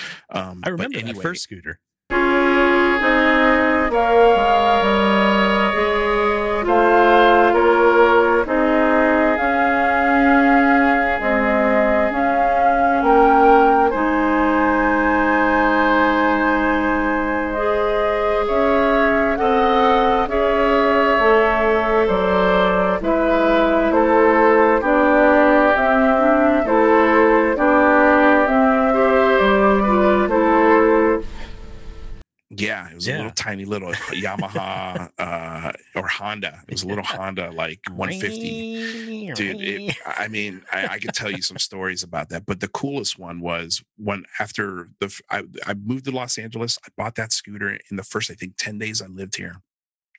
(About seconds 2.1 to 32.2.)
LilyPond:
<<
  \new Staff \with { instrumentName = "flute" } { \time 4/4 \tempo 4 = 66 cis''4 dis''4 f''4 dis''4~ | dis''4 f''4 cis''4 dis''4 | f''2 dis''4 f''4 | g''4 gis''2.~ |
gis''4 dis''4 e''4 fis''4 | e''2 d''4 e''4 | c''4 d''4 e''4 c''4 | d''4 e''4 d''4 c''4 | }
  \new Staff \with { instrumentName = "oboe" } { \time 4/4 gis'2 cis''2~ | cis''4 c''4 ais'4 gis'4~ | gis'1 | ais'4 c''2.~ |
c''2 cis''4 dis''4 | cis''2 c''4 b'4 | a'4 g'2 a'4 | g'4. c''4 b'8 a'4 | }
  \new Staff \with { instrumentName = "clarinet" } { \time 4/4 f'4 dis'4 ais'2 | gis'4 f'2 dis'4 | cis'2 gis4 cis'4~ | cis'4 dis'2.~ |
dis'4 gis'2 a'4 | gis'4 a'2 e'4~ | e'4 d'4 c'8 d'8 e'4 | d'4 c'8 g'4 f'8 e'4 | }
  \new Staff \with { instrumentName = "bassoon" } { \time 4/4 cis'4 c'4 ais8 gis8 g4 | gis4 a4 ais4 c'4 | cis'2 c'4 cis'4 | ais4 gis2.~ |
gis2 cis'4 c'4 | cis'4 a4 fis4 gis4 | a4 b4 c'4 a4 | b4 c'4 g4 a4 | }
>>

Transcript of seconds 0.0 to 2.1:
Um, I remember anyway, that first scooter.